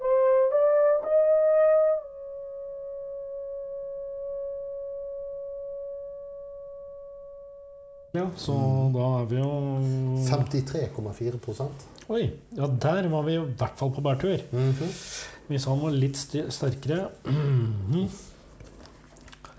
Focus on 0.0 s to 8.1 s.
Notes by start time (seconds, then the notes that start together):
0.00 C5
0.51 D5
1.03 D#5
2.01 C#5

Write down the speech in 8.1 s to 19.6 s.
ja. Så da er vi jo 53,4% Oi. Ja, der var vi i hvert fall på bærtur. Mhm. Hvis han var litt st sterkere Mhm.